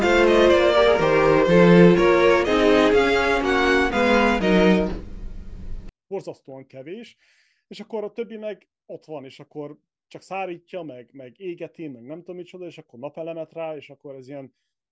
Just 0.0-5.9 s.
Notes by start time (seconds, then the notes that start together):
0.00 A3 F4 C5 F5
0.27 D#5
0.49 A#3 D5
0.72 G4 A#4
0.86 G#4
0.99 D#3 G4 C5
1.47 F3 F4 A4
1.96 A#3 A#4 C#5
2.44 C4 D#4 G#4 D#5
2.92 C#4 F5
3.40 A#3 F#4 F#5
3.91 G#3 B3 B4 F5
4.39 F#3 D#4 A#4 D#5